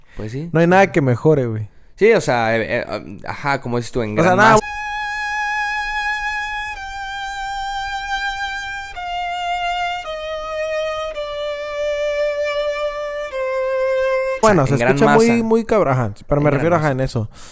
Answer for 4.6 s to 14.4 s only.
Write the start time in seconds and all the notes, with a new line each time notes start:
4.60 G#5
6.75 G5
8.95 F5
10.04 D#5
11.14 D5
13.30 C5